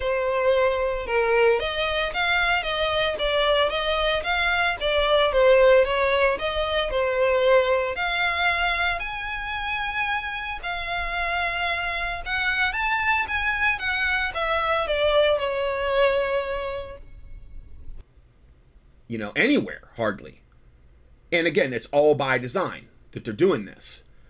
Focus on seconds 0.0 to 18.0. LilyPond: \new Staff \with { instrumentName = "violin" } { \time 4/4 \tempo 4 = 113 c''2 ais'4 dis''4 | f''4 dis''4 d''4 dis''4 | f''4 d''4 c''4 cis''4 | dis''4 c''2 f''4~ |
f''4 gis''2. | f''2. fis''4 | a''4 gis''4 fis''4 e''4 | d''4 cis''2. | }